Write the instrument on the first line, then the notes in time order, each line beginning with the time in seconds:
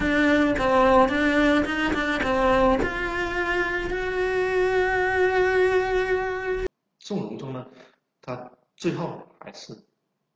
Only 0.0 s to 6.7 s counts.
cello
0.00 D4
0.58 C4
1.08 D4
1.65 D#4
1.93 D4
2.23 C4
2.82 F4
3.90 F#4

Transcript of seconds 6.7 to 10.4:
宋仁宗呢，他最后还是